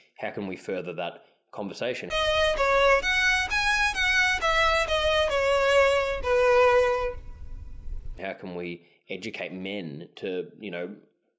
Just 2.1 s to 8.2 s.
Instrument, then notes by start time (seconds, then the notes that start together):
violin
2.10 D#5
2.56 C#5
3.02 F#5
3.50 G#5
3.94 F#5
4.41 E5
4.88 D#5
5.29 C#5
6.23 B4